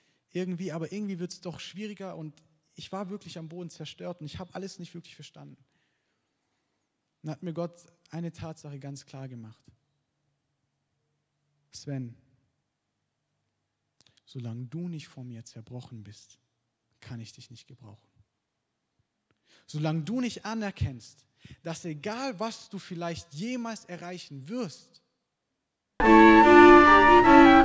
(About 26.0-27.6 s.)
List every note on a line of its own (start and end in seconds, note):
26.00 26.42 A3
26.00 26.44 E4
26.00 26.44 C#5
26.00 26.81 A5
26.42 27.23 D4
26.42 26.84 F4
26.42 27.22 D5
26.85 27.06 G4
26.85 27.25 A#5
27.08 27.24 F4
27.22 27.64 C#4
27.22 27.64 E4
27.22 27.63 E5
27.22 27.44 A5
27.44 27.64 G5